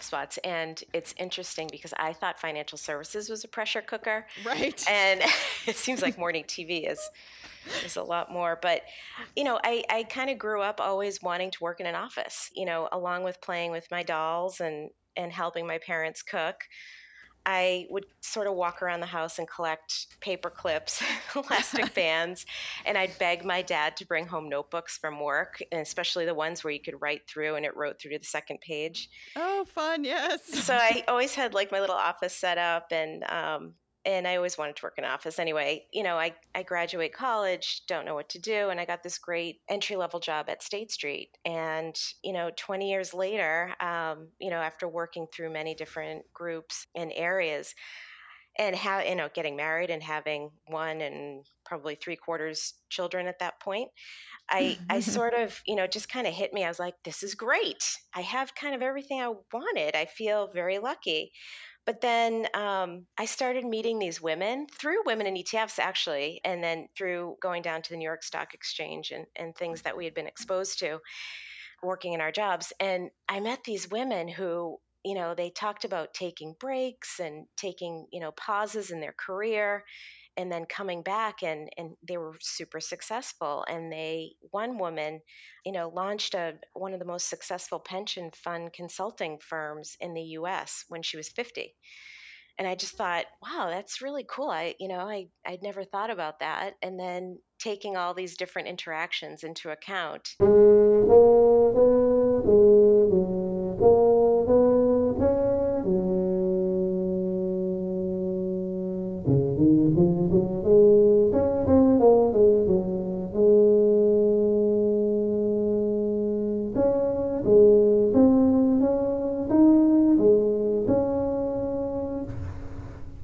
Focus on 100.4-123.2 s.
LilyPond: \new Staff \with { instrumentName = "tuba" } { \time 4/4 \tempo 4 = 88 gis4 ais4 b4 gis4 | fis4 ais4 b4 cis'4 | fis1~ | fis4 cis8 dis8 f8 fis8 gis4 |
cis'8 c'8 ais8 gis8 fis4 gis4~ | gis1 | cis'4 gis4 c'4 cis'4 | dis'4 gis4 cis'2 | }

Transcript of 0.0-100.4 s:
spots, and it's interesting because I thought financial services was a pressure cooker, right? And it seems like morning TV is is a lot more. But you know, I I kind of grew up always wanting to work in an office. You know, along with playing with my dolls and and helping my parents cook. I would sort of walk around the house and collect paper clips, elastic bands, and I'd beg my dad to bring home notebooks from work, and especially the ones where you could write through and it wrote through to the second page. Oh, fun! Yes. so I always had like my little office set up, and um, and I always wanted to work in office. Anyway, you know, I, I graduate college, don't know what to do, and I got this great entry level job at State Street. And you know, 20 years later, um, you know, after working through many different groups and areas, and how you know, getting married and having one and probably three quarters children at that point, I I sort of you know just kind of hit me. I was like, this is great. I have kind of everything I wanted. I feel very lucky. But then um, I started meeting these women through women in ETFs, actually, and then through going down to the New York Stock Exchange and, and things that we had been exposed to working in our jobs. And I met these women who, you know, they talked about taking breaks and taking, you know, pauses in their career and then coming back and and they were super successful. And they one woman you know launched a one of the most successful pension fund consulting firms in the US when she was 50 and I just thought wow that's really cool. I you know I I'd never thought about that. And then taking all these different interactions into account